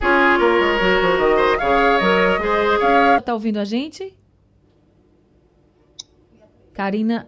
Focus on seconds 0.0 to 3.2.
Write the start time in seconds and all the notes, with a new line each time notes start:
0.00 C#4 F4 G#4 C#5
0.39 A#3 A#4
0.60 G#3
0.79 F#3 F#4
1.01 F3
1.18 D#3 D#5
1.36 C5
1.58 C#3 G#4 C#5 F5
1.98 F#3 A#4 D#5
2.38 G#3 G#4 C5
2.79 C#4 C#5 F5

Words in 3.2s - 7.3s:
está ouvindo a gente? Karina